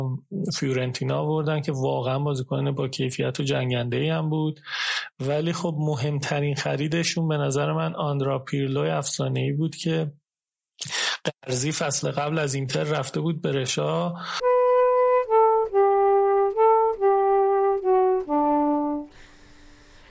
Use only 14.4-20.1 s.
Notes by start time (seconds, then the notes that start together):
14.40 B4
15.25 A4
15.69 G4
16.53 A4
16.96 G4
17.80 F#4
18.24 D4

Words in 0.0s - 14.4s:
فیورنتینا آوردن که واقعا بازیکن با کیفیت و جنگنده ای هم بود. ولی خب مهمترین خریدشون به نظر من آندرا پیرلوی افسانه ای بود که قرضی فصل قبل از اینتر رفته بود به رشا